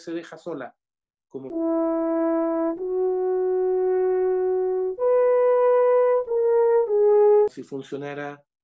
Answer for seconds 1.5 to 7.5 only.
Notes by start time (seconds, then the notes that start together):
1.50 E4
2.77 F#4
4.97 B4
6.27 A#4
6.87 G#4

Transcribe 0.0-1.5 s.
se deja sola, como